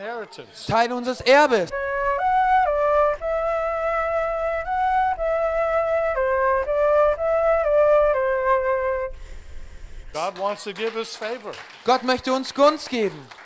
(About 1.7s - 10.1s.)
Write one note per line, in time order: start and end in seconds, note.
1.70 2.18 C#5
2.18 2.65 F#5
2.65 3.14 D5
3.20 4.64 E5
4.64 5.14 F#5
5.17 6.15 E5
6.15 6.65 C5
6.66 7.15 D5
7.17 7.64 E5
7.64 8.13 D5
8.13 9.12 C5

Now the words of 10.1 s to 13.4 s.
God wants to give us favor. Gott möchte uns Gunst geben.